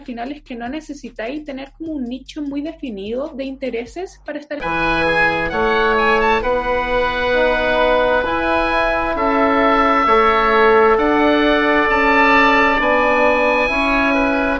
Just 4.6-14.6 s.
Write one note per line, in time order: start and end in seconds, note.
4.60 5.51 E3
4.60 7.33 E4
4.60 5.05 B4
4.60 5.49 G#5
5.05 5.51 G#4
5.49 6.42 A3
5.49 6.42 C#5
5.49 5.95 F#5
5.98 6.20 G#5
6.20 6.42 A5
6.42 8.24 B3
6.42 9.14 B4
6.42 8.24 F#5
7.33 8.24 D#4
8.25 10.07 E4
8.25 9.15 E4
8.25 9.16 G#5
9.15 10.06 C#4
9.15 10.06 A4
9.15 10.97 E5
10.06 10.97 A3
10.06 12.77 A4
10.06 10.97 C#5
10.97 11.88 D4
10.97 13.70 D5
10.97 11.88 F#5
11.88 12.79 C#4
11.88 12.80 A5
12.77 13.69 B3
12.77 13.67 D4
12.77 14.59 G#5
13.67 14.59 C#4
13.67 14.58 E4
13.67 14.14 C#5
14.14 14.59 B4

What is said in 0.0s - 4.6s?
final es que no necesitáis tener como un nicho muy definido de intereses para estar